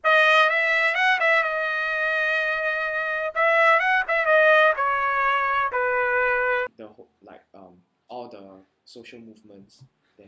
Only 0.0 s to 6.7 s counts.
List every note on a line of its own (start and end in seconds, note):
0.03 0.49 D#5
0.49 0.94 E5
0.94 1.18 F#5
1.20 1.43 E5
1.43 3.33 D#5
3.34 3.79 E5
3.79 4.03 F#5
4.08 4.25 E5
4.25 4.73 D#5
4.76 5.71 C#5
5.71 6.67 B4